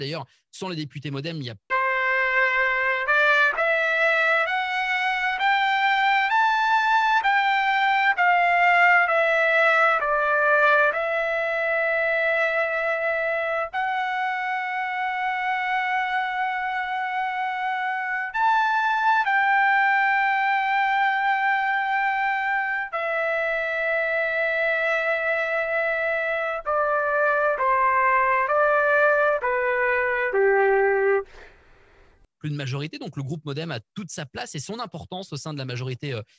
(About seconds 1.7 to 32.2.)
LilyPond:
\new Staff \with { instrumentName = "trumpet" } { \time 4/4 \tempo 4 = 65 c''4. d''8 e''4 fis''4 | g''4 a''4 g''4 f''4 | e''4 d''4 e''2~ | e''4 fis''2.~ |
fis''2 a''4 g''4~ | g''2. e''4~ | e''2. d''4 | c''4 d''4 b'4 g'4 | }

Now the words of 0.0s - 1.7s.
D'ailleurs, sans les députés Modem, il y a